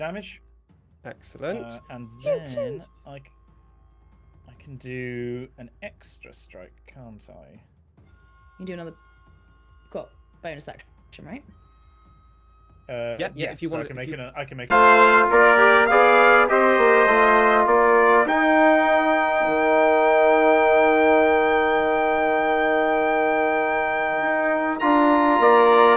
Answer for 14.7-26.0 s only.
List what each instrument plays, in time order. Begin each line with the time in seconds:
14.70 bassoon A3, trombone F4, trumpet C5 F5
15.30 bassoon A#3, trumpet A#4 D5
15.57 trombone G4
15.86 bassoon B3, trombone G#4, trumpet D5 F5
16.48 bassoon C4, trombone G4, trumpet C5 D#5
16.77 bassoon A#3
17.06 bassoon A3, trombone F4
17.64 bassoon A#3, trumpet A#4 D5
18.25 bassoon D#4, trombone D#4, trumpet G5
19.46 bassoon D#3
24.21 bassoon D#4
24.79 bassoon D4, trombone F4, trumpet A#5
25.39 bassoon A#3, trumpet D5